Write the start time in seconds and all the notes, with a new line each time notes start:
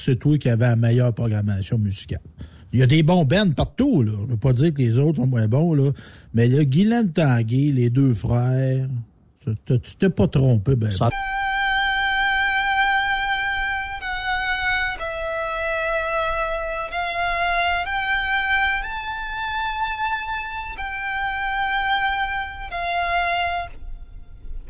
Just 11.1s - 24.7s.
11.10 G5
14.00 F#5
14.99 E5
16.91 F5
17.85 G5
18.82 A5
20.77 G5
22.70 F5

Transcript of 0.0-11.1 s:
c'est toi qui avais la meilleure programmation musicale. Il y a des bons bands partout. Là. Je veux pas dire que les autres sont moins bons. Là. Mais là, Guylaine Tanguay, les deux frères, tu t'es- pas trompé. Ben, ça,